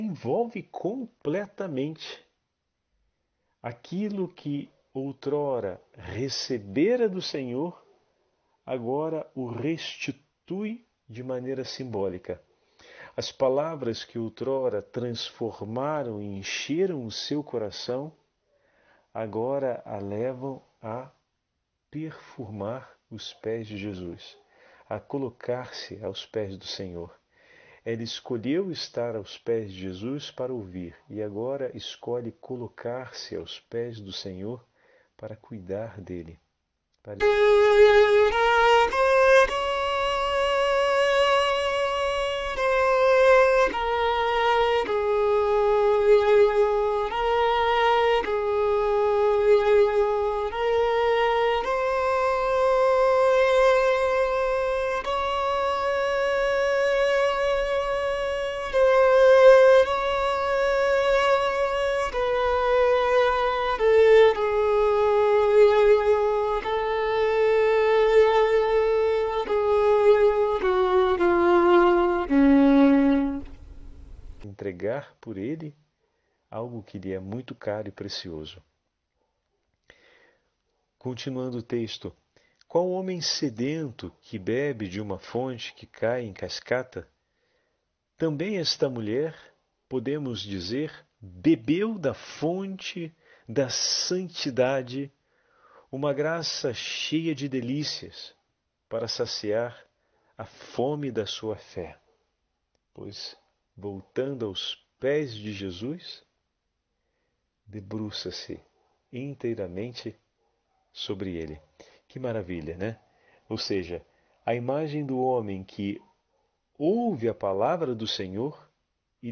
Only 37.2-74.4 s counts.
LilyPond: \new Staff \with { instrumentName = "violin" } { \time 4/4 \tempo 4 = 53 gis'4 ais'8 c''8 cis''2~ | cis''8. c''4 ais'4 gis'4~ gis'16~ | gis'8. ais'4 gis'2 ais'16~ | ais'8. c''2. cis''16~ |
cis''2. c''4 | cis''2 b'4. a'8 | gis'2 a'2~ | a'8 gis'4 fis'8 f'4 cis'4 | }